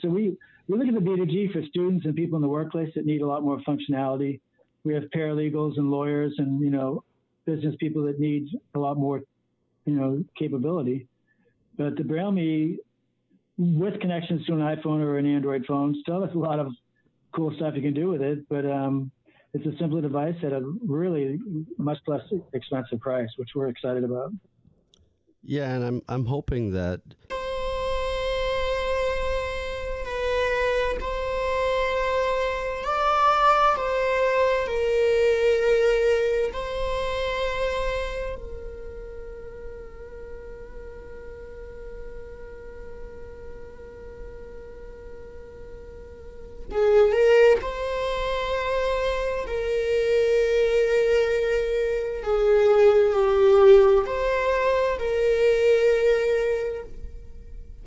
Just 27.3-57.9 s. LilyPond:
\new Staff \with { instrumentName = "viola" } { \time 4/4 \tempo 4 = 65 c''2. b'4 | c''2 d''4 c''4 | ais'2 c''2 | ais'1~ |
ais'1~ | ais'4 gis'8 ais'8 c''2 | ais'2. gis'4 | g'4 c''4 ais'2 | }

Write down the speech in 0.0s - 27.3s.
So we, we look at the B2G for students and people in the workplace that need a lot more functionality. We have paralegals and lawyers and, you know, business people that need a lot more, you know, capability. But the Braille Me, with connections to an iPhone or an Android phone, still has a lot of cool stuff you can do with it. But um, it's a simpler device at a really much less expensive price, which we're excited about. Yeah, and I'm I'm hoping that